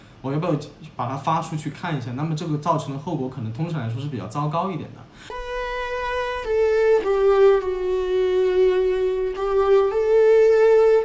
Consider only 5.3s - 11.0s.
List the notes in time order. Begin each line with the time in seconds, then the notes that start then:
5.30 B4
6.44 A4
7.04 G4
7.61 F#4
9.35 G4
9.91 A4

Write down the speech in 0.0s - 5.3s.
我要不要把它发出去看一下。那么这个造成的后果可能通常来说是比较糟糕一点的。